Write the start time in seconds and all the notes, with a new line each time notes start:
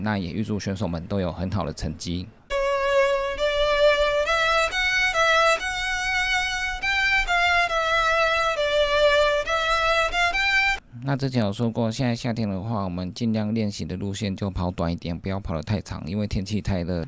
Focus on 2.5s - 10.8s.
2.50 C#5
3.37 D5
4.25 E5
4.71 F#5
5.13 E5
5.59 F#5
6.81 G5
7.27 F5
7.68 E5
8.56 D5
9.45 E5
10.11 F5
10.32 G5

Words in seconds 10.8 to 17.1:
那之前有说过，现在夏天的话，我们尽量练习的路线就跑短一点，不要跑得太长，因为天气太热。